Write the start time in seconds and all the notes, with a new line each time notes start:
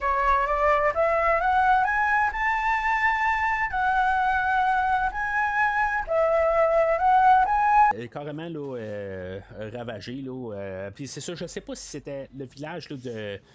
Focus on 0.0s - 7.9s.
0.01 C#5
0.47 D5
0.94 E5
1.41 F#5
1.84 G#5
2.32 A5
3.70 F#5
5.11 G#5
6.07 E5
6.98 F#5
7.45 G#5